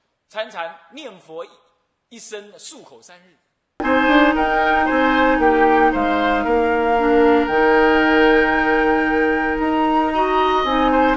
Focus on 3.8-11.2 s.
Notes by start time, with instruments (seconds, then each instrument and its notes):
3.80 bassoon C4, clarinet D#4, oboe C5, flute G#5
4.07 bassoon D4
4.34 bassoon D#4, oboe A#4, flute G5
4.85 bassoon C4, oboe C5, flute G#5
5.38 bassoon A#3, oboe G4, flute G5
5.92 bassoon G#3, oboe C5, flute F5
6.44 bassoon A#3, oboe A#4
6.97 clarinet D4
7.47 bassoon D#3, clarinet D#4, flute G5
9.58 bassoon D#4, flute A#5
10.13 clarinet F#4, oboe D#5
10.64 bassoon C4, clarinet D#4, flute G#5
10.91 oboe C5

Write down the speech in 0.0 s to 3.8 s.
参禅念佛一生漱口三日。